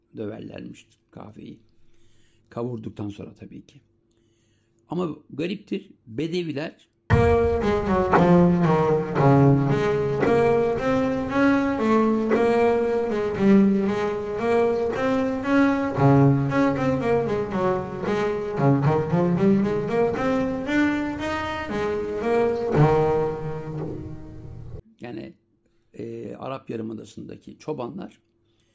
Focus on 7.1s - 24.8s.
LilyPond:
\new Staff \with { instrumentName = "double bass" } { \time 4/4 \tempo 4 = 115 ais4 gis8 fis8 f4 dis4 | cis4 gis4 ais4 c'4 | cis'4 a4 ais4. gis8 | g4 gis4 ais4 c'4 |
cis'4 cis4 cis'8 c'8 ais8 gis8 | fis4 gis4 cis8 dis8 f8 g8 | gis8 ais8 c'4 d'4 dis'4 | gis4 ais4 dis2 | }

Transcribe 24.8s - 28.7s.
yani e, Arap Yarımadası'ndaki çobanlar